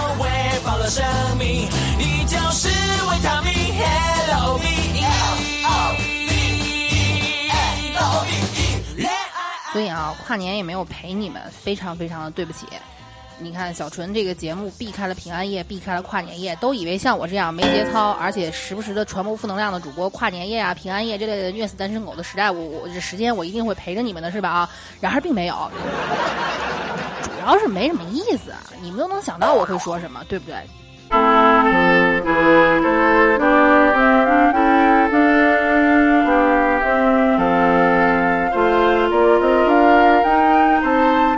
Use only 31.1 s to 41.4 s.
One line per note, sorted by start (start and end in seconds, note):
31.10 31.70 A3
31.10 32.22 C4
31.10 31.64 E4
31.10 32.23 A4
31.64 32.21 A4
31.70 32.25 F3
32.22 32.82 E3
32.22 33.36 E4
32.22 32.81 G#4
32.22 32.82 B4
32.82 33.38 A3
32.82 33.39 A4
32.82 33.39 C5
33.36 33.93 B3
33.36 33.93 D4
33.36 34.54 G4
33.36 33.96 D5
33.93 34.50 C4
33.93 34.23 C4
33.93 34.25 E5
34.25 34.52 D4
34.25 34.51 F5
34.51 35.08 C#4
34.51 35.10 E4
34.51 36.26 A4
34.51 35.08 G5
35.10 36.82 D4
35.10 36.24 D4
35.10 36.81 F5
36.24 36.81 B3
36.24 37.37 G4
36.81 38.52 C4
36.81 37.37 C4
36.81 37.37 E5
37.37 38.51 F3
37.37 38.51 A4
37.37 39.09 F5
38.51 39.10 A3
38.51 40.23 F4
38.51 39.08 C5
39.10 39.39 A#3
39.10 40.81 A#4
39.10 39.39 D5
39.40 39.65 C4
39.40 39.68 D#5
39.65 40.22 D4
39.65 40.23 F5
40.23 40.81 D#4
40.23 41.37 D#4
40.23 40.80 G5
40.81 41.37 C4
40.81 41.37 C5
40.81 41.37 A5